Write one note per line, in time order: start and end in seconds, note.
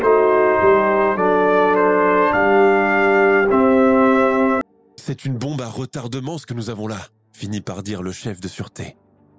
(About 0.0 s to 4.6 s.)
0.00 0.58 A3
0.00 1.16 D#4
0.00 0.59 F#4
0.00 1.17 C5
0.59 1.15 G3
0.59 1.15 G4
1.15 2.31 F#3
1.15 3.47 D4
1.15 2.31 A4
1.15 1.75 D5
1.75 2.32 C5
2.32 3.48 G3
2.32 4.61 G4
2.32 3.48 F5
3.49 4.61 C4
3.49 4.61 E5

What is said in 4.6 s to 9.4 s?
C'est une bombe à retardement ce que nous avons là, finit par dire le chef de sûreté.